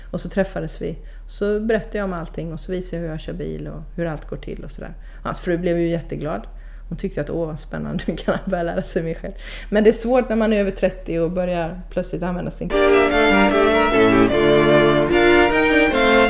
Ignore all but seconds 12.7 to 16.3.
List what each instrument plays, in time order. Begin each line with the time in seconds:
12.70 cello A#3, viola D4, violin G4 D5
12.93 violin E5
13.10 cello A3, violin A4 F5
13.29 cello G3, violin A#4
13.50 cello A3, violin G4 E5
13.73 violin A#4
13.91 cello A2, viola C#4, violin A4
14.10 violin G4
14.28 cello D3, viola A3, violin F4 D5
15.09 cello D4, viola F4, violin A#4 F5
15.50 cello D#4, viola D#4, violin G5
15.70 viola D4
15.89 cello A3, viola C4, violin C5 F5